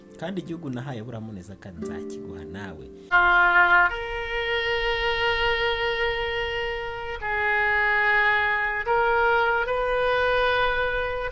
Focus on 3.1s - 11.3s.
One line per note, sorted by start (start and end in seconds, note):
3.10 3.89 F4
3.89 7.18 A#4
7.21 8.85 G#4
8.86 9.66 A#4
9.66 11.30 B4